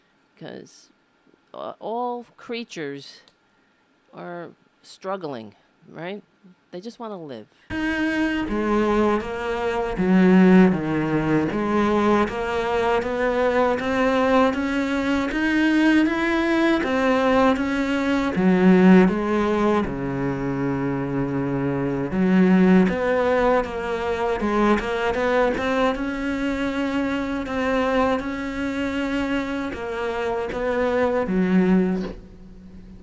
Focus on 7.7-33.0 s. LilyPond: \new Staff \with { instrumentName = "cello" } { \time 4/4 \tempo 4 = 79 dis'4 gis4 ais4 fis4 | dis4 gis4 ais4 b4 | c'4 cis'4 dis'4 e'4 | c'4 cis'4 fis4 gis4 |
cis2. fis4 | b4 ais4 gis8 ais8 b8 c'8 | cis'2 c'4 cis'4~ | cis'4 ais4 b4 fis4 | }